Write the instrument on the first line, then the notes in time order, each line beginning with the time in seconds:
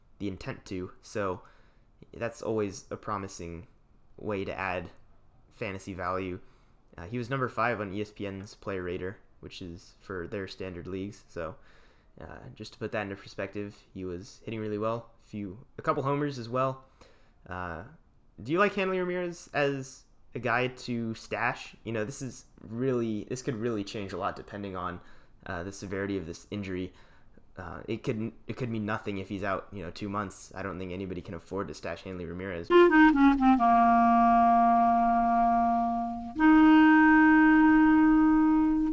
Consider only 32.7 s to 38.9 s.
clarinet
32.70 F4
32.89 D#4
33.12 C#4
33.37 C4
33.58 A#3
36.36 D#4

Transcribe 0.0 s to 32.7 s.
the intent to. So that's always a promising way to add fantasy value uh, he was number five on ESPN's Player Rater, which is for their standard leagues. So, uh, just to put that into perspective, he was hitting really well. A few, a couple homers as well. Uh, do you like Hanley Ramirez as a guy to stash? You know, this is really this could really change a lot depending on uh, the severity of this injury. Uh, it could it could mean nothing if he's out, you know, two months. I don't think anybody can afford to stash Hanley Ramirez.